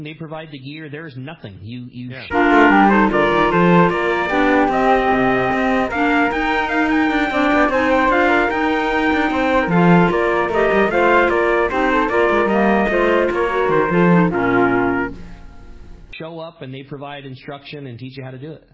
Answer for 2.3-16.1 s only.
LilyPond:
<<
  \new Staff \with { instrumentName = "trumpet" } { \time 4/4 \tempo 4 = 150 ais'4. c''8 d''4 c''4 | d''2 dis''2~ | dis''4 f''4 g''4 f''8 g''8~ | g''4. gis''8 g''8 f''4 g''8~ |
g''2~ g''8 f''4 d''8~ | d''8 dis''4 f''4 d''4 c''8~ | c''8 d''4 dis''2 cis''8~ | cis''8 c''4. ais'2 | }
  \new Staff \with { instrumentName = "flute" } { \time 4/4 f'4 g'8 a'8 ais'4 a'4 | ais'4 g'2.~ | g'4 ais'2.~ | ais'8 d''4 c''4. ais'4~ |
ais'4. c''8. ais'16 a'4 ais'8~ | ais'4. c''4 ais'4 g'8 | a'8 ais'2 c''4 ais'8~ | ais'4 a'4 f'2 | }
  \new Staff \with { instrumentName = "clarinet" } { \time 4/4 d'4. dis'8 f'2~ | f'4 d'4 c'2~ | c'4 d'4 dis'2~ | dis'8 d'4 dis'4 f'4 dis'8~ |
dis'2~ dis'8 f'4.~ | f'8 g'4 f'2 dis'8~ | dis'8 f'4 ais4 f'4. | fis'4 f'8 dis'8 cis'2 | }
  \new Staff \with { instrumentName = "cello" } { \time 4/4 ais8 a8 g4 d8 dis8 f4 | ais4 b4 c'4 c4 | c'4 ais4 dis'2 | d'8 c'8 b8 c'4 d'4 dis'8~ |
dis'4 d'8 c'4 f4 ais8~ | ais8 a8 g8 a4 ais4 c'8~ | c'8 ais8 gis8 g4 a4 ais8~ | ais8 dis8 f4 ais,2 | }
>>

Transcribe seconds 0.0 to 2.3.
They provide the gear. There's nothing. You you Yeah.